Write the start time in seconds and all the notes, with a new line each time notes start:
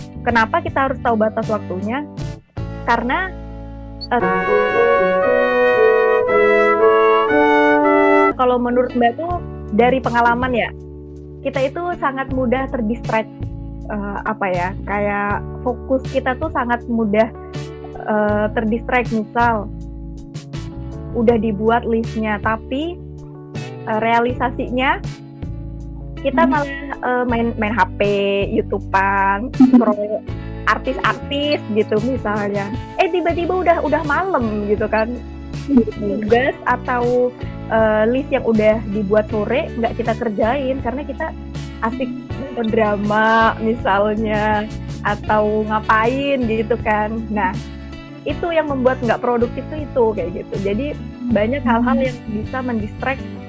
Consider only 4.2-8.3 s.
4.20 F#3 F#4 A#4 C#5
4.46 G#3 B4
4.73 A#3 C#5
4.98 F#3
5.21 B3 D#5
5.49 B4
5.75 A3
6.26 G#3 E4 E5
6.77 A3 A4 C#5
7.27 D4 F#5
7.81 G4 E5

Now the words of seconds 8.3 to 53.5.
kalau menurut mbak tuh dari pengalaman ya kita itu sangat mudah terdistract uh, apa ya kayak fokus kita tuh sangat mudah uh, terdistract. Misal udah dibuat listnya tapi uh, realisasinya kita hmm. malah uh, main main HP, YouTubean, scroll artis-artis gitu misalnya. Eh tiba-tiba udah udah malam gitu kan. Tugas atau uh, list yang udah dibuat sore nggak kita kerjain karena kita asik nonton drama misalnya atau ngapain gitu kan. Nah itu yang membuat nggak produktif itu itu kayak gitu. Jadi banyak hal-hal yang bisa mendistract